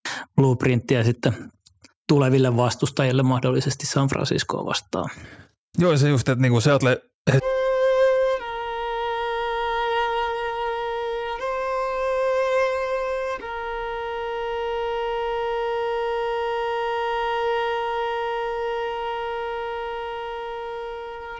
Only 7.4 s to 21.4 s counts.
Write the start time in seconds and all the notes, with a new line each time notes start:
7.40 C5
8.40 A#4
11.39 C5
13.40 A#4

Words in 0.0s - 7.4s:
blueprinttiä sitten tuleville vastustajille mahdollisesti San Franciscoa vastaan. Joo, se just, että niinku Seattle, he